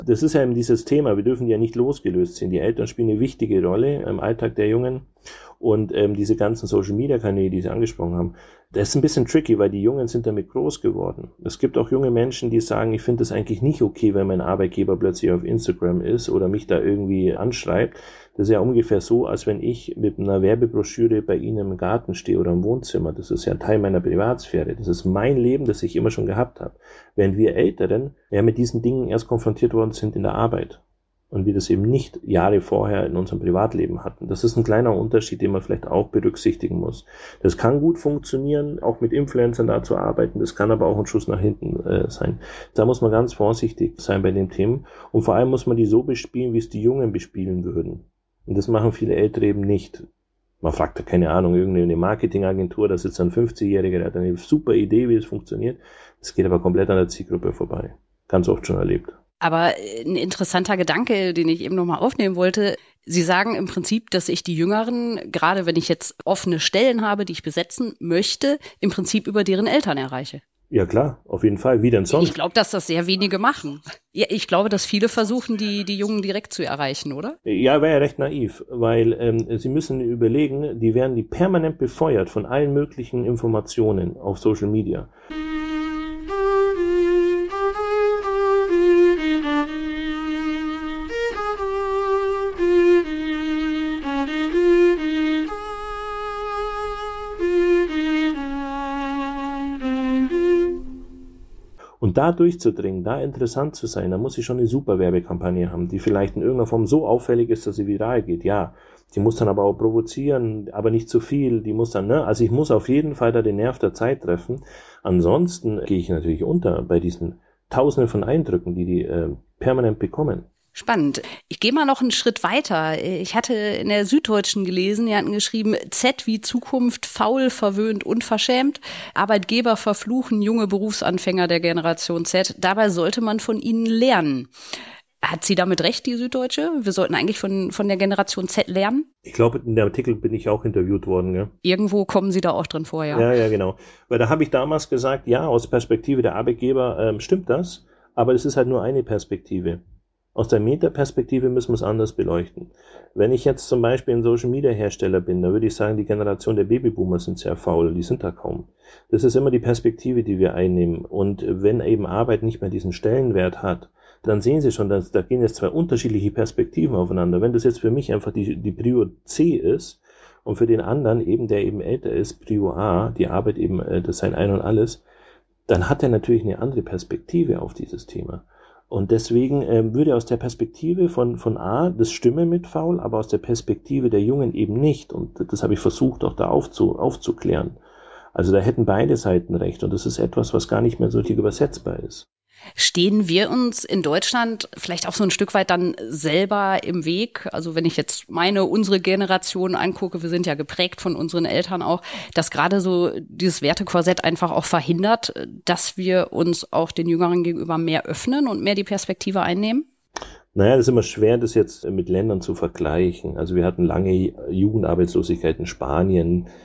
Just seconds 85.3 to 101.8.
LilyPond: \new Staff \with { instrumentName = "viola" } { \time 4/4 \tempo 4 = 124 dis'2 g'4 f'4~ | f'8 g'8 gis'4 g'4 f'4 | dis'8 d'8 dis'2. | ais'8 gis'8 g'2 f'4 |
dis'2 cis'8 dis'8 f'4 | dis'4 gis'2.~ | gis'4 f'4 dis'4 cis'4~ | cis'2 c'4 f'4 | }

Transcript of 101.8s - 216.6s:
Und da durchzudringen, da interessant zu sein, da muss ich schon eine super Werbekampagne haben, die vielleicht in irgendeiner Form so auffällig ist, dass sie viral geht. Ja, die muss dann aber auch provozieren, aber nicht zu viel. Die muss dann, ne? Also ich muss auf jeden Fall da den Nerv der Zeit treffen. Ansonsten gehe ich natürlich unter bei diesen Tausenden von Eindrücken, die die äh, permanent bekommen. Spannend. Ich gehe mal noch einen Schritt weiter. Ich hatte in der Süddeutschen gelesen, die hatten geschrieben, Z wie Zukunft, faul, verwöhnt, unverschämt. Arbeitgeber verfluchen junge Berufsanfänger der Generation Z. Dabei sollte man von ihnen lernen. Hat sie damit recht, die Süddeutsche? Wir sollten eigentlich von, von der Generation Z lernen? Ich glaube, in dem Artikel bin ich auch interviewt worden. Ja. Irgendwo kommen Sie da auch drin vor, ja? Ja, ja, genau. Weil da habe ich damals gesagt, ja, aus Perspektive der Arbeitgeber ähm, stimmt das, aber es ist halt nur eine Perspektive. Aus der Metaperspektive müssen wir es anders beleuchten. Wenn ich jetzt zum Beispiel ein Social Media Hersteller bin, dann würde ich sagen, die Generation der Babyboomer sind sehr faul, die sind da kaum. Das ist immer die Perspektive, die wir einnehmen. Und wenn eben Arbeit nicht mehr diesen Stellenwert hat, dann sehen Sie schon, dass da gehen jetzt zwei unterschiedliche Perspektiven aufeinander. Wenn das jetzt für mich einfach die, die Prio C ist und für den anderen eben, der eben älter ist, Prio A, die Arbeit eben, äh, das sein Ein und Alles, dann hat er natürlich eine andere Perspektive auf dieses Thema. Und deswegen ähm, würde aus der Perspektive von, von A das Stimme mit faul, aber aus der Perspektive der Jungen eben nicht. Und das habe ich versucht auch da aufzu, aufzuklären. Also da hätten beide Seiten recht. Und das ist etwas, was gar nicht mehr so richtig übersetzbar ist. Stehen wir uns in Deutschland vielleicht auch so ein Stück weit dann selber im Weg? Also wenn ich jetzt meine, unsere Generation angucke, wir sind ja geprägt von unseren Eltern auch, dass gerade so dieses Wertekorsett einfach auch verhindert, dass wir uns auch den Jüngeren gegenüber mehr öffnen und mehr die Perspektive einnehmen? Naja, das ist immer schwer, das jetzt mit Ländern zu vergleichen. Also wir hatten lange Jugendarbeitslosigkeit in Spanien,